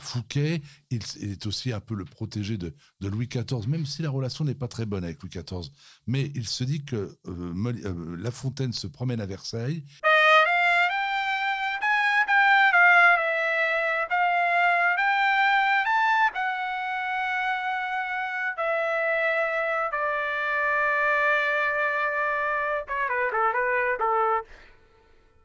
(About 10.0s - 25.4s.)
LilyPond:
\new Staff \with { instrumentName = "trumpet" } { \time 4/4 \tempo 4 = 133 dis''4 f''4 g''2 | gis''4 g''4 f''4 e''4~ | e''4 f''2 g''4~ | g''4 a''4 fis''2~ |
fis''2. e''4~ | e''2 d''2~ | d''1~ | d''8 cis''8 b'8 a'8 b'4 a'4 | }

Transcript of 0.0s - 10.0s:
Fouquet. Il, est aussi un peu le protégé de, Louis XIV, même si la relation n'est pas très bonne avec Louis XIV. Mais il se dit que euh, euh, La Fontaine se promène à Versailles